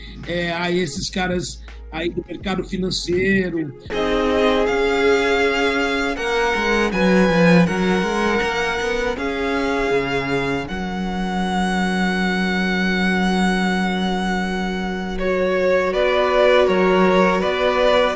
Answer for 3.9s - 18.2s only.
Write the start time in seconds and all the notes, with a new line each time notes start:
3.90 C4 D#4 G#4 D#5
4.65 C#4 F5
6.16 A#3 A#4 F#5
6.55 G#3
6.92 F#3 B4 G#5
7.29 F3
7.66 F#3 A#4 F#5
8.02 G#3
8.42 A#3
8.80 B3
9.16 C#4 G#4 F5
9.90 C#3
10.67 F#3 A#4 F#5
15.18 F#4 C#5
15.93 B3 B4 D5
16.67 F#3 A#4 C#5
17.40 B3 B4 D5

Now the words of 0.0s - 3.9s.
é, a esses caras aí do mercado financeiro.